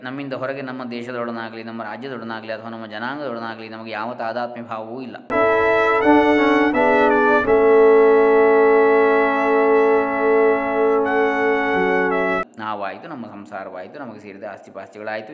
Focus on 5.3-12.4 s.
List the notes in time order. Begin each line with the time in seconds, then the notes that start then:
5.30 C#4 E4 A4 E5
6.01 D4 F#5
6.36 C#4
6.72 B3 D4 G#4 E5
7.09 D5
7.42 A3 C#4 A4 E5
11.04 F#5
11.73 F#3
12.11 E5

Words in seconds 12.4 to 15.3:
ನಾವಾಯಿತು, ನಮ್ಮ ಸಂಸಾರವಾಯಿತು, ನಮಗೆ ಸೇರಿದ ಆಸ್ತಿಪಾಸ್ತಿಗಳಾಯಿತು.